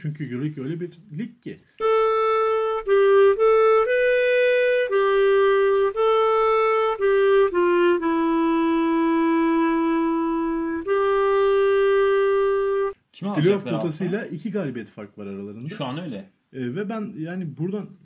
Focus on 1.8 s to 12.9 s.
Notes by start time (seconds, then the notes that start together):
1.80 A4
2.86 G4
3.36 A4
3.85 B4
4.89 G4
5.94 A4
6.98 G4
7.51 F4
7.99 E4
10.85 G4